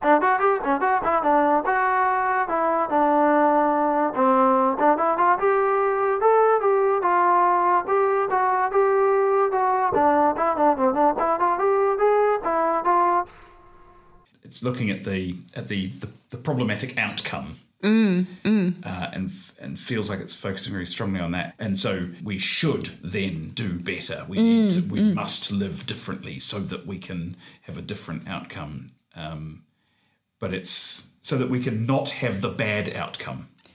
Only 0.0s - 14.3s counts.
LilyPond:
\new Staff \with { instrumentName = "trombone" } { \time 4/4 \tempo 4 = 145 d'8 fis'8 g'8 cis'8 fis'8 e'8 d'4 | fis'2 e'4 d'4~ | d'2 c'4. d'8 | e'8 f'8 g'2 a'4 |
g'4 f'2 g'4 | fis'4 g'2 fis'4 | d'4 e'8 d'8 c'8 d'8 e'8 f'8 | g'4 gis'4 e'4 f'4 | }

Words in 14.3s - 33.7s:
it's looking at the at the the, the problematic outcome. Mm, uh, and and feels like it's focusing very strongly on that, and so we should then do better. We need to, we must live differently so that we can have a different outcome. Um, but it's so that we can not have the bad outcome.